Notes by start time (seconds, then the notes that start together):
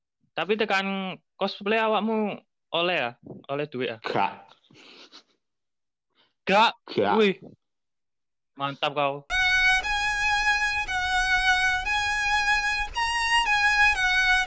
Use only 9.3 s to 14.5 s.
9.30 F#5
9.83 G#5
10.87 F#5
11.85 G#5
12.95 A#5
13.45 G#5
13.95 F#5